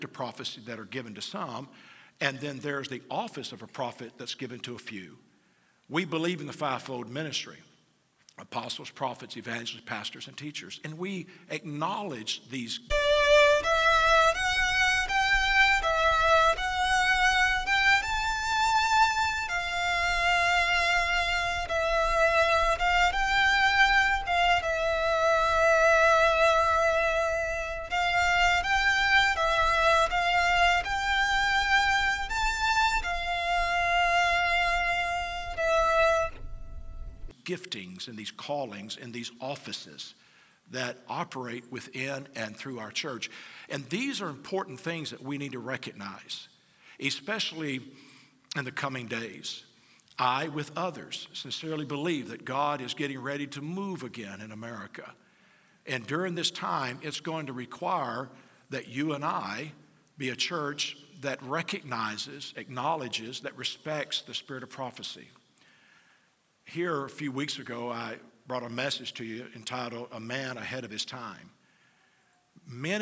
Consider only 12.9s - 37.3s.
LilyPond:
\new Staff \with { instrumentName = "violin" } { \time 4/4 \tempo 4 = 82 d''4 e''4 fis''4 g''4 | e''4 fis''4. g''8 a''4~ | a''4 f''2. | e''4. f''8 g''4. f''8 |
e''1~ | e''8 f''4 g''4 e''4 f''8~ | f''8 g''2 a''4 f''8~ | f''2. e''4 | }